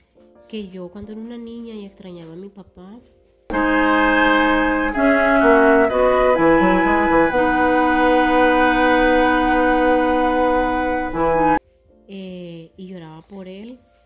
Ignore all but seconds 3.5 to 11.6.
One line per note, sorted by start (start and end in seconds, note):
3.50 4.95 G#3
3.50 4.93 D#4
3.50 4.92 C5
3.50 4.94 G#5
4.92 5.89 C#4
4.92 5.42 C#4
4.92 5.39 G#4
4.92 5.89 E5
5.39 5.89 A#3
5.39 5.87 F#4
5.89 6.37 B3
5.89 6.34 F#4
5.89 11.58 B4
5.89 6.35 D#5
6.34 6.59 E3
6.34 7.29 E4
6.34 7.30 G#5
6.59 6.83 F#3
6.84 7.08 G#3
7.10 7.30 E3
7.30 11.11 B3
7.30 11.13 D#4
7.30 11.11 F#5
11.12 11.58 E3
11.12 11.35 E4
11.12 11.58 G#5
11.35 11.58 D#4